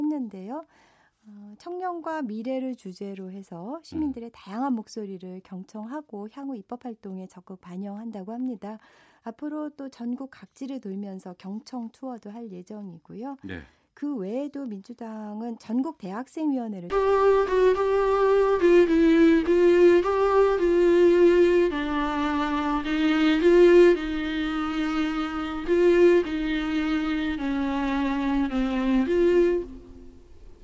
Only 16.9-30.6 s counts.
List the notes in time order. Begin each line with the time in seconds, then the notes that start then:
16.90 G4
17.47 F#4
17.75 G4
18.60 F4
18.86 E4
19.46 F4
20.03 G4
20.58 F4
21.70 D4
22.84 D#4
23.40 F4
23.95 D#4
25.66 F4
26.24 D#4
27.38 C#4
28.50 C4
29.06 F4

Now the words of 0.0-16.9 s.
했는데요. 어, 청년과 미래를 주제로 해서 시민들의 다양한 목소리를 경청하고 향후 입법 활동에 적극 반영한다고 합니다. 앞으로 또 전국 각지를 돌면서 경청 투어도 할 예정이고요. 네. 그 외에도 민주당은 전국 대학생위원회를